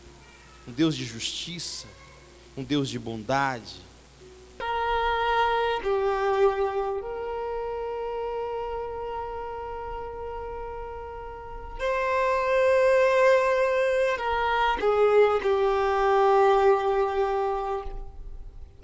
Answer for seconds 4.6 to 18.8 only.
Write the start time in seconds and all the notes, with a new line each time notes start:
4.60 A#4
5.83 G4
7.01 A#4
11.79 C5
14.17 A#4
14.80 G#4
15.43 G4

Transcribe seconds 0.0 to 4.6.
um Deus de justiça, um Deus de bondade.